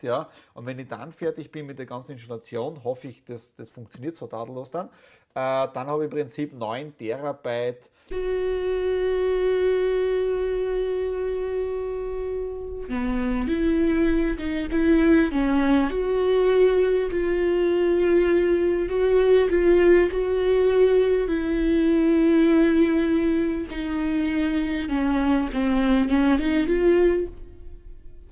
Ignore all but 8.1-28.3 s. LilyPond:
\new Staff \with { instrumentName = "viola" } { \time 4/4 \tempo 4 = 100 fis'1~ | fis'1 | b4 e'4. dis'8 e'4 | cis'4 fis'2 f'4~ |
f'2 fis'4 f'4 | fis'2 e'2~ | e'2 dis'2 | cis'4 c'4 cis'8 dis'8 f'4 | }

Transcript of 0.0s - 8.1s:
Ja? Und wenn ich dann fertig bin mit der ganzen Installation, hoffe ich, dass das funktioniert so tadellos dann. Äh, dann habe ich im Prinzip 9 Terabyte